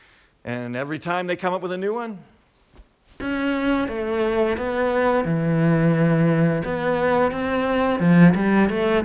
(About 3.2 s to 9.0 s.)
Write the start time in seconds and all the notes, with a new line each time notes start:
3.20 C#4
3.88 A3
4.57 B3
5.24 E3
6.64 B3
7.31 C4
7.99 F3
8.35 G3
8.69 A3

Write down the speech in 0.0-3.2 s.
And every time they come up with a new one,